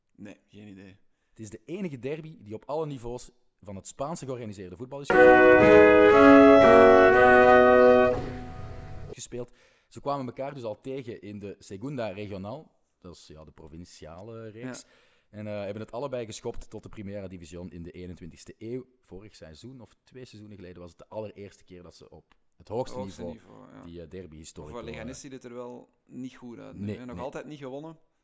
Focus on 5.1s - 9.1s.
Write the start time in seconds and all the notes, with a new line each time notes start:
5.10 B3 D#4 F#4 B4
5.60 G#3 G#4
6.11 C#4 E5
6.62 A#3 F#4
7.12 B3 D#5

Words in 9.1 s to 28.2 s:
gespeeld. Ze kwamen elkaar dus al tegen in de Segunda Regional, dat is ja, de provinciale reeks. Ja. En eh, hebben het allebei geschopt tot de Primera Division in de 21ste eeuw. Vorig seizoen, of twee seizoenen geleden, was het de allereerste keer dat ze op het hoogste, Hoogste niveau, niveau, ja. die eh, derby historisch Voor Leganes ziet het er wel niet goed uit. Nee. Nog nee. altijd niet gewonnen.